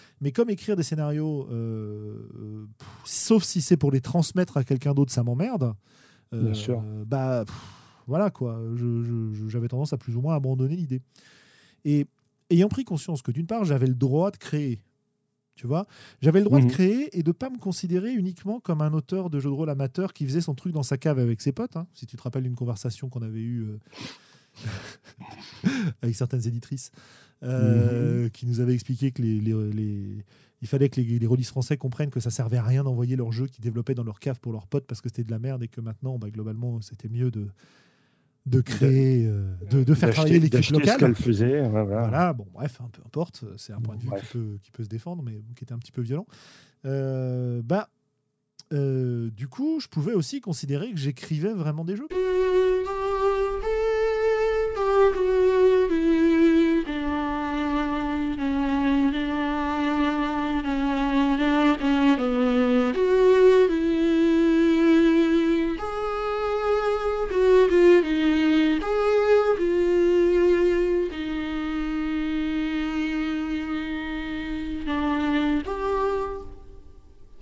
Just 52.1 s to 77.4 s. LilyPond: \new Staff \with { instrumentName = "viola" } { \time 4/4 \tempo 4 = 79 fis'4 g'4 a'4. g'8 | fis'4 e'4~ e'16 d'4.~ d'16~ | d'16 cis'4 d'2 cis'8.~ | cis'16 d'8 cis'8 b4 fis'4 e'8.~ |
e'2 gis'2 | fis'8 f'8 dis'4 gis'4 f'4~ | f'4 dis'2.~ | dis'2 d'4 g'4 | }